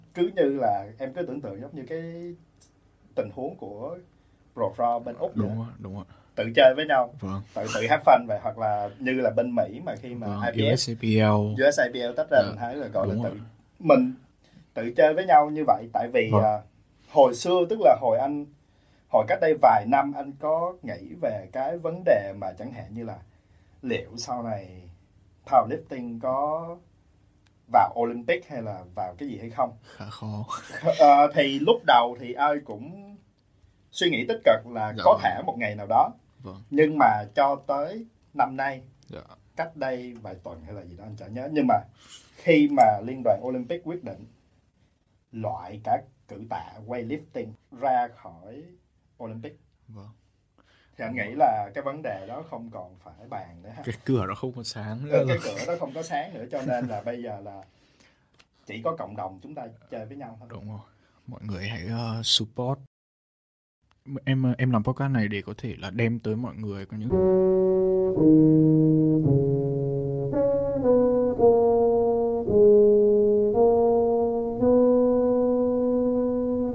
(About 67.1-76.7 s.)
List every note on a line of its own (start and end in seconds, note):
67.10 68.15 F#3
68.16 69.23 D#3
69.24 70.31 C#3
70.31 70.82 C#4
70.82 71.36 B3
71.39 72.46 A#3
72.48 73.53 G#3
73.53 74.60 A#3
74.60 76.74 B3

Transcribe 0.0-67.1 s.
cứ như là em cứ tưởng tượng giống như cái tình huống của Pro bên úc đúng rồi đúng rồi tự chơi với nhau vâng tự tự have fun vậy hoặc là như là bên Mỹ mà khi mà vâng IPS USAPL USIPL tách ra Dạ. mình thấy là gọi là rồi. tự mình tự chơi với nhau như vậy tại vì Vâng. à, hồi xưa tức là hồi anh hồi cách đây vài năm anh có nghĩ về cái vấn đề mà chẳng hạn như là liệu sau này powerlifting có vào Olympic hay là vào cái gì hay không khá khó Ờ, thì lúc đầu thì ai cũng suy nghĩ tích cực là Dạ có vâng. thể một ngày nào đó vâng. Nhưng mà cho tới năm nay dạ. cách đây vài tuần hay là gì đó anh chả nhớ. Nhưng mà khi mà liên đoàn Olympic quyết định loại cả cử tạ weightlifting ra khỏi Olympic. Vâng. Thì anh nghĩ là cái vấn đề đó không còn phải bàn nữa ha. Cái cửa nó không còn sáng nữa. Cái, cửa đó không có sáng nữa cho nên là bây giờ là chỉ có cộng đồng chúng ta chơi với nhau thôi. Đúng rồi. Mọi người hãy uh, support em em làm podcast này để có thể là đem tới mọi người có những